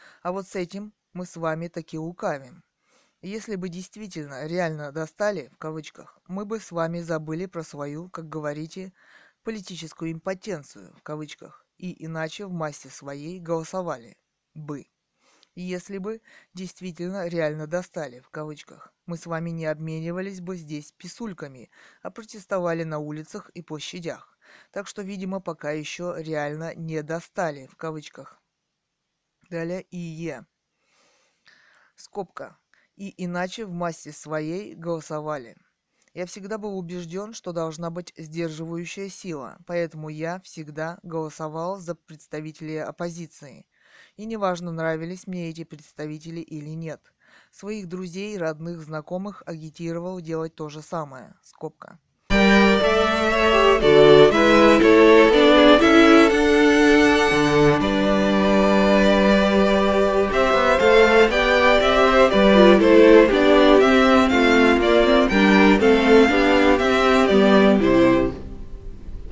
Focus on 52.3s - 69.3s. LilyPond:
<<
  \new Staff \with { instrumentName = "violin" } { \time 4/4 \tempo 4 = 120 g''4 e''2 d''4 | e''4 cis''4 d''4 e''4 | fis''2. d''4~ | d''1 |
e''4 f''4 g''4 e''4 | d''4 c''4 d''4 e''4 | f''4 d''4 g''4 f''4~ | f''4 e''4 d''4 c''4 | }
  \new Staff \with { instrumentName = "violin" } { \time 4/4 d''2 cis''4 a'4 | b'4 a'4. gis'8 a'4~ | a'2. b'4~ | b'1 |
c''2 d''4. c''8 | b'4 a'4 g'2 | f'2 ais'4 a'4 | g'1 | }
  \new Staff \with { instrumentName = "viola" } { \time 4/4 ais'4 a'4. g'8 fis'4 | e'2 d'4 e'4 | d'1~ | d'2 g'2~ |
g'4 a'4 g'2~ | g'8 f'8 e'4 d'4 c'4~ | c'4 ais8 c'8 d'4 c'4 | d'4 c'4 b4 e'4 | }
  \new Staff \with { instrumentName = "cello" } { \time 4/4 g4 a2 d4 | gis4 a4 b4 cis'4 | d'2 d4 g4~ | g1 |
c'8 b8 a4 b4 c'4 | g4 a4 b4 c'4 | a4 ais4 g4 a4 | b4 c'4 g4 c4 | }
>>